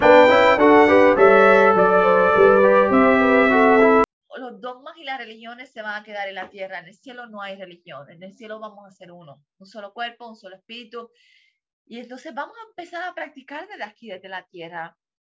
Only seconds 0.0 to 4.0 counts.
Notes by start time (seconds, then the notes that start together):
0.00 B3 D4 B4 G5
0.28 C#4 E4
0.56 D4 F#4 A4 F#5
0.87 G4 B4
1.15 G3 A4 C#5 E5
1.74 F#3 D5
2.03 C5
2.34 G3 B4
2.62 G4
2.89 C4 C5 E5
3.19 B4
3.50 F#4 A4
3.81 E4